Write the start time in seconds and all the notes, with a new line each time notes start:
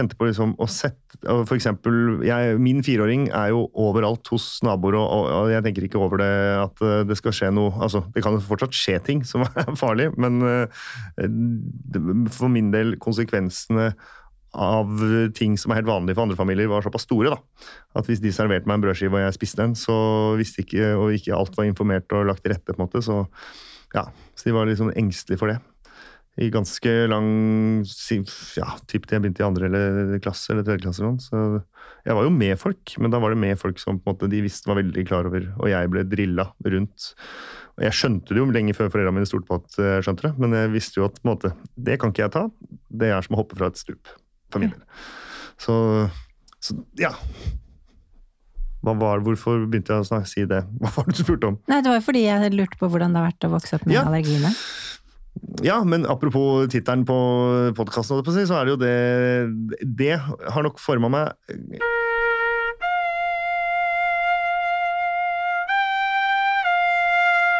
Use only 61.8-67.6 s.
61.80 A#4
62.81 F5
65.67 G5
66.64 F5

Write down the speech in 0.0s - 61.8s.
kjente på liksom å sette For eksempel, jeg, min fireåring er jo overalt hos naboer, og, og, og jeg tenker ikke over det at eh, det skal skje noe altså, Det kan jo fortsatt skje ting som er farlig, men eh, for min del, konsekvensene av ting som er helt vanlig for andre familier, var såpass store. da. At hvis de serverte meg en brødskive og jeg spiste den, så visste ikke, og ikke alt var informert og lagt til rette, på en måte, så ja, så de var litt sånn engstelige for det. I ganske lang ja, typ til jeg begynte i andre eller klasse eller tredje klasse. eller noe. Så jeg var jo med folk, men da var det med folk som på en måte de visste var veldig klar over, og jeg ble drilla rundt. Og Jeg skjønte det jo lenge før foreldrene mine stolte på at jeg skjønte det, men jeg visste jo at på en måte, det kan ikke jeg ta. Det er som å hoppe fra et stup, for min del. Så, så ja. Var, hvorfor begynte jeg å snakke, si det? Hva var det du spurte om? Nei, det var jo fordi jeg lurte på hvordan det har vært å vokse opp med Ja. allergiene. Ja, men apropos tittelen på podkasten, så er det jo det Det har nok forma meg